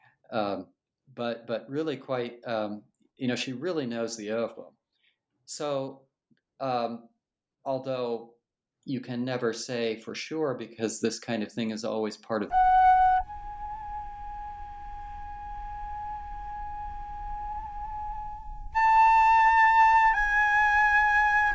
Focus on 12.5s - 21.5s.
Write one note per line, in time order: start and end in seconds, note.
12.50 13.19 F#5
13.19 18.74 G#5
18.74 20.13 A5
20.13 21.52 G#5